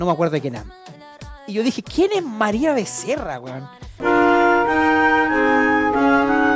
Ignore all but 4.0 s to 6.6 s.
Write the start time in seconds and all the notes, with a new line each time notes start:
4.00 D4 F4 A#4 F5
4.65 D#4 G5
5.28 C4 G#4 G#5
5.92 C#4 F5
6.23 D#4 F#5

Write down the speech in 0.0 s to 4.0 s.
me acuerdo de quién era. Y yo dije, ¿quién es María Becerra, weón?